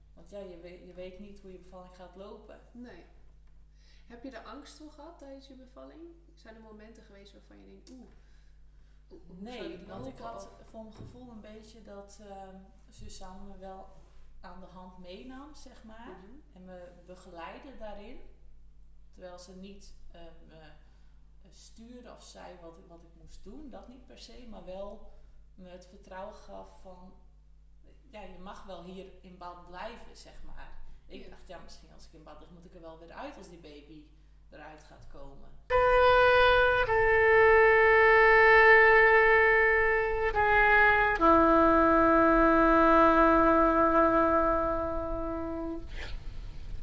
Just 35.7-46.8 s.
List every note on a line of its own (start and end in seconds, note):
35.70 36.85 B4
36.87 40.33 A4
40.33 41.19 G#4
41.19 45.80 E4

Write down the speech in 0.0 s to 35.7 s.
Want ja, je weet, je weet niet hoe je bevalling gaat lopen. Nee. Heb je er angst voor gehad tijdens je bevalling? Zijn er momenten geweest waarvan je denkt, oeh, Nee, want ik had voor mijn gevoel een beetje dat ehm Suzanne me wel aan de hand meenam, zeg maar. Mhm. En me begeleidde daarin. Terwijl ze niet eh, me stuurde of zei wat, wat ik moest doen. Dat niet per se, maar wel me het vertrouwen gaf van... Ja, je mag wel hier in bad blijven, zeg maar. Ik Ja. dacht, ja, misschien als ik in bad lig moet ik er wel weer uit als die baby eruit gaat komen.